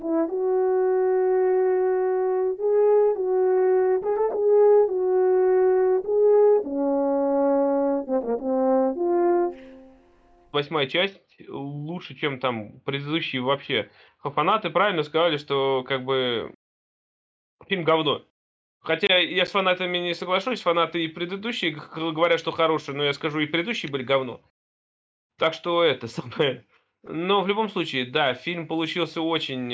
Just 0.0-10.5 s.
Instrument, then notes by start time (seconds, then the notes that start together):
horn
0.00 E4
0.28 F#4
2.58 G#4
3.15 F#4
4.02 G#4
4.16 A4
4.32 G#4
4.87 F#4
6.04 G#4
6.63 C#4
8.07 C4
8.23 A#3
8.38 C4
8.95 F4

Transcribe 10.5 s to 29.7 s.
восьмая часть лучше, чем там предыдущие вообще. Фанаты правильно сказали, что как бы фильм говно. Хотя я с фанатами не соглашусь, фанаты и предыдущие говорят, что хорошие, но я скажу, и предыдущие были говно. Так что это самое. Но в любом случае, да, фильм получился очень